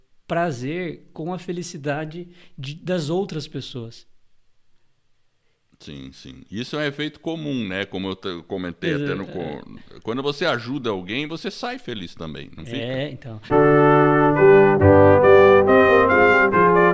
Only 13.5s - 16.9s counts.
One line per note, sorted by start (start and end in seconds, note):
13.50 14.36 D3
13.50 14.79 D4
13.50 14.35 F#4
13.50 14.35 A4
14.35 14.79 G3
14.35 14.79 G4
14.35 14.78 B4
14.79 15.22 G2
14.79 15.66 B3
14.79 15.19 D4
14.79 15.22 G4
15.19 15.67 G3
15.19 16.06 G4
15.19 15.65 D5
15.66 16.52 C4
15.66 15.88 C4
15.66 16.08 D#5
15.88 16.10 A#3
16.08 16.30 G#3
16.08 16.31 F4
16.08 16.51 F5
16.30 16.52 G3
16.30 16.51 G4
16.51 16.94 F3
16.51 16.94 F4
16.51 16.94 G#4
16.51 16.73 C5
16.74 16.94 D5